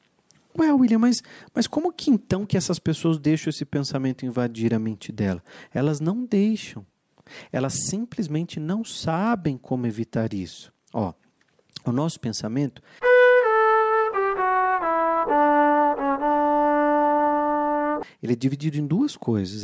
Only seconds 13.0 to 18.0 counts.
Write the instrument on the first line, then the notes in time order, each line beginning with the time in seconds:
trombone
13.02 B4
13.43 A4
14.13 G4
14.36 F#4
14.81 E4
15.29 D4
15.97 C#4
16.19 D4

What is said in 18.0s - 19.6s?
ele é dividido em duas coisas.